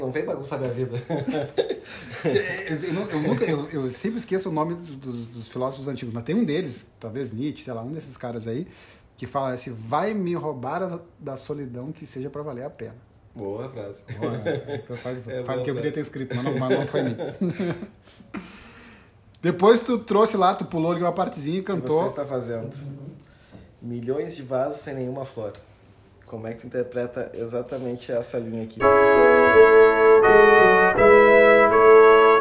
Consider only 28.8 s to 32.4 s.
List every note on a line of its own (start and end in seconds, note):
28.80 29.17 C#4
28.80 30.22 E4
28.80 29.52 G#4
28.80 30.22 C#5
29.17 29.53 B3
29.53 30.25 A3
29.53 30.95 A4
30.22 30.59 G#3
30.22 30.94 F#4
30.22 30.94 D#5
30.59 30.95 F#3
30.95 31.69 G#3
30.95 32.40 E4
30.95 31.67 B4
30.95 31.69 E5
31.69 32.40 A3
31.69 32.40 A4
31.69 32.40 C#5